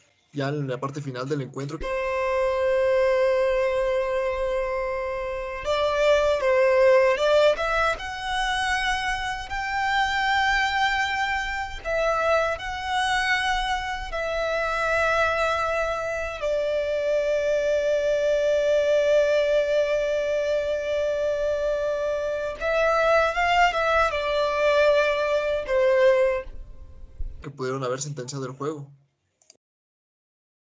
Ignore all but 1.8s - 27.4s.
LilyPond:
\new Staff \with { instrumentName = "violin" } { \time 4/4 \tempo 4 = 78 c''1~ | c''4 d''4 c''4 d''8 e''8 | fis''2 g''2~ | g''4 e''4 fis''2 |
e''2. d''4~ | d''1~ | d''2. e''4 | f''8 e''8 d''2 c''4 | }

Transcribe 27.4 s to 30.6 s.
que pudieron haber sentenciado el juego.